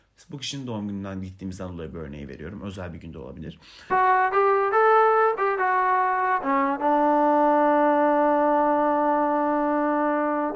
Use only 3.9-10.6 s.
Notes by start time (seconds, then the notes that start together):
3.90 F#4
4.32 G4
4.72 A4
5.37 G4
5.58 F#4
6.42 C#4
6.80 D4